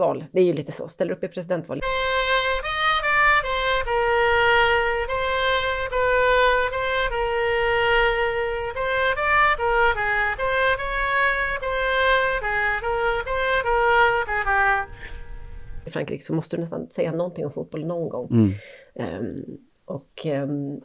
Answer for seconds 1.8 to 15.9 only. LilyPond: \new Staff \with { instrumentName = "oboe" } { \time 4/4 \tempo 4 = 147 c''2 dis''4 d''4 | c''4 ais'2. | c''2 b'2 | c''4 ais'2.~ |
ais'4 c''4 d''4 ais'4 | gis'4 c''4 cis''2 | c''2 gis'4 ais'4 | c''4 ais'4. gis'8 g'4 | }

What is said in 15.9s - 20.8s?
i Frankrike så måste du nästan säga någonting om fotboll någon gång. Mm. Um, och um,